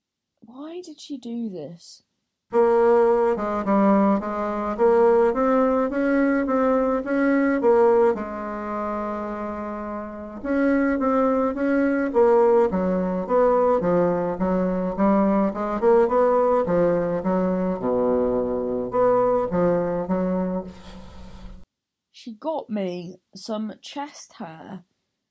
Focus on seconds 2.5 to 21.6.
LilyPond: \new Staff \with { instrumentName = "bassoon" } { \time 4/4 \tempo 4 = 106 ais4. gis8 g4 gis4 | ais4 c'4 cis'4 c'4 | cis'4 ais4 gis2~ | gis2 cis'4 c'4 |
cis'4 ais4 fis4 b4 | f4 fis4 g4 gis8 ais8 | b4 f4 fis4 b,4~ | b,4 b4 f4 fis4 | }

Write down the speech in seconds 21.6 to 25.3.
She got me some chest hair